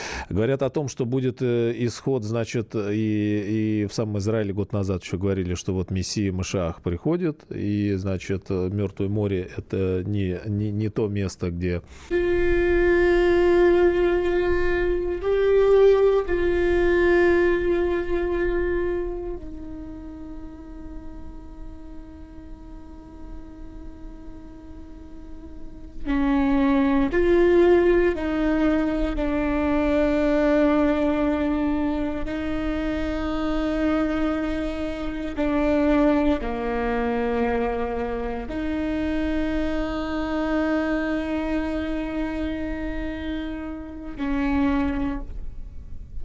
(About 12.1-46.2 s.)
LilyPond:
\new Staff \with { instrumentName = "viola" } { \time 4/4 \tempo 4 = 58 f'2. g'4 | f'2. dis'4~ | dis'1~ | dis'4. cis'4 f'4 dis'8~ |
dis'8 d'2. dis'8~ | dis'2~ dis'8 d'4 ais8~ | ais4. dis'2~ dis'8~ | dis'2. cis'4 | }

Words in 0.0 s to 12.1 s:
Говорят о том, что будет э, исход, значит, и, и в самом Израиле год назад еще говорили, что вот Мессия Машах приходит, и, значит, Мертвое море– это не, не, не то место, где